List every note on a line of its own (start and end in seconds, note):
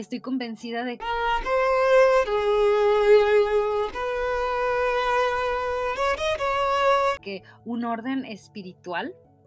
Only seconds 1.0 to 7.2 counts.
1.00 1.41 A#4
1.44 2.25 C5
2.25 3.90 G#4
3.93 5.96 B4
5.96 6.16 C#5
6.17 6.38 D#5
6.38 7.17 C#5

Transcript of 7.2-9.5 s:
que un orden espiritual,